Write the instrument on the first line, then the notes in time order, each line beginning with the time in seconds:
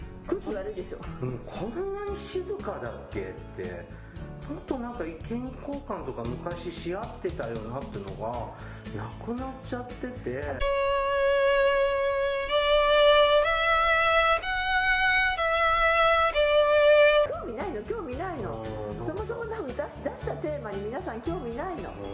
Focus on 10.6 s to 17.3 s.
violin
10.60 C#5
12.49 D5
13.44 E5
14.42 F#5
15.37 E5
16.34 D5